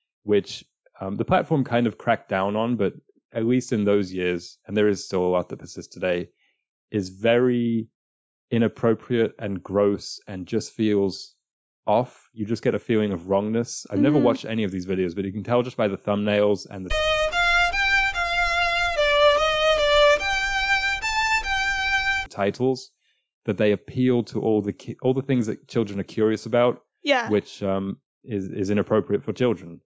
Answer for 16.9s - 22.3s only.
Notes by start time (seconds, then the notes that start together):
16.90 D#5
17.31 F5
17.71 G5
18.14 F5
18.96 D5
19.37 D#5
19.77 D5
20.19 G5
21.01 A5
21.43 G5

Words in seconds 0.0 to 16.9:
which um, the platform kind of cracked down on, but at least in those years, and there is still a lot that persists today, is very inappropriate and gross and just feels off. You just get a feeling of wrongness. I've never Mhm. watched any of these videos, but you can tell just by the thumbnails and the